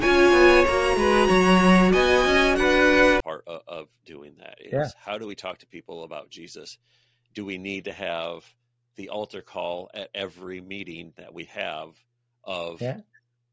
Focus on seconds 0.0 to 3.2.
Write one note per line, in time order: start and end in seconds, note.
0.00 0.32 C#4
0.00 0.66 F4
0.00 0.96 C#5
0.00 0.65 G#5
0.32 0.63 B3
0.66 0.96 A#3
0.66 3.20 F#4
0.66 1.92 A#5
0.96 1.28 G#3
0.96 1.27 B4
1.27 1.93 F#3
1.27 1.91 C#5
1.91 2.25 B3
1.91 2.55 D#5
1.91 2.55 G#5
2.25 2.57 C#4
2.55 3.20 D4
2.55 3.20 B4
2.55 3.19 F#5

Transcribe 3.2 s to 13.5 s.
part of, of doing that. Is Yeah. how do we talk to people about Jesus? Do we need to have the altar call at every meeting that we have of Yeah.